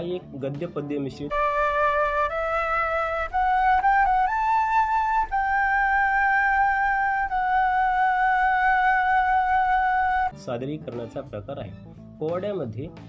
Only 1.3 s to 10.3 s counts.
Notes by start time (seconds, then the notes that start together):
1.30 D5
2.29 E5
3.30 F#5
3.81 G5
4.05 F#5
4.26 A5
5.30 G5
7.29 F#5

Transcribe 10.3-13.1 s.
सादरीकरणाचा प्रकार आहे. पोवाड्यामध्ये